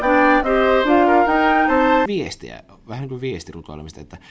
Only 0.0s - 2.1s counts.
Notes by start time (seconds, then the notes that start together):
0.00 B3 D4 D5 G5
0.42 C4 G4 C5 D#5
0.83 D4 F4 F5
1.06 A#4
1.26 D#4 G5
1.67 C4 C5 A5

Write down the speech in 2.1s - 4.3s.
viestiä, vähän niin kuin viestirukoilemista, että